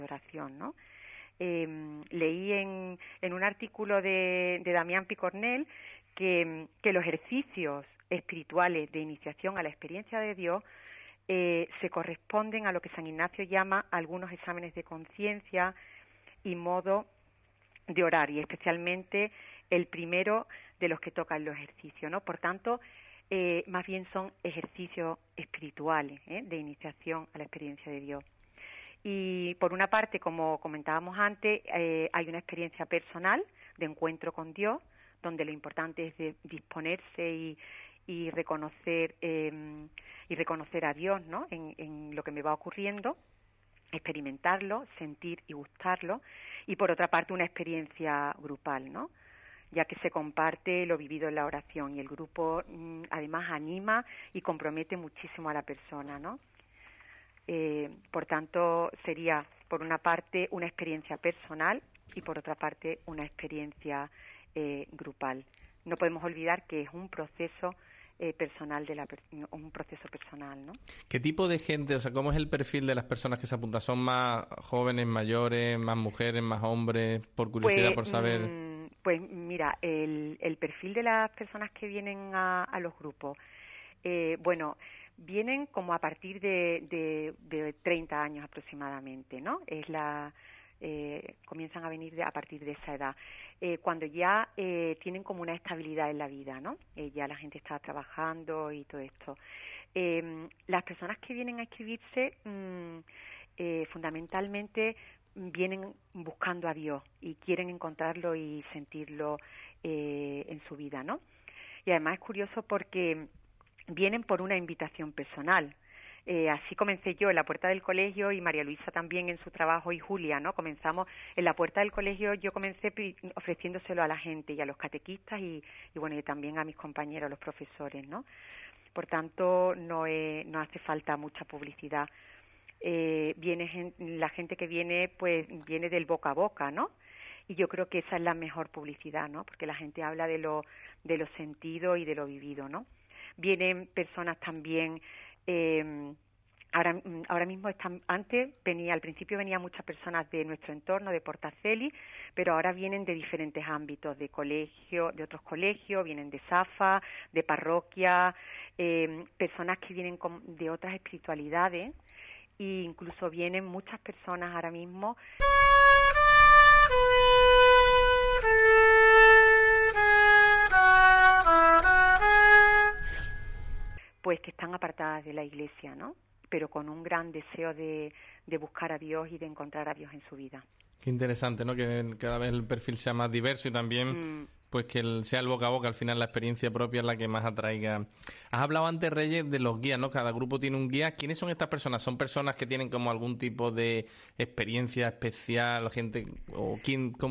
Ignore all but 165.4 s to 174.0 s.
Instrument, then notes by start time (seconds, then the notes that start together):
oboe
165.40 C#5
166.14 D5
166.89 B4
168.42 A4
169.94 G#4
170.70 F#4
171.44 E4
171.82 F#4
172.19 G#4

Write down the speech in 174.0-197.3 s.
pues que están apartadas de la iglesia, ¿no? pero con un gran deseo de, de buscar a Dios y de encontrar a Dios en su vida. Qué interesante, ¿no? Que cada vez el perfil sea más diverso y también mm pues que sea el boca a boca, al final la experiencia propia es la que más atraiga. Has hablado antes, Reyes, de los guías, ¿no? Cada grupo tiene un guía. ¿Quiénes son estas personas? ¿Son personas que tienen como algún tipo de experiencia especial, gente, o quién,